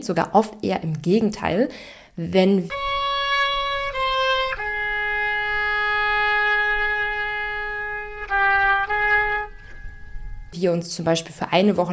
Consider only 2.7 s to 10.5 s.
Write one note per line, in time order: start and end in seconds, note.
2.70 3.93 C#5
3.93 4.54 C5
4.57 8.28 G#4
8.29 8.87 G4
8.87 9.49 G#4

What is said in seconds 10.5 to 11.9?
wir uns zum Beispiel für eine Woche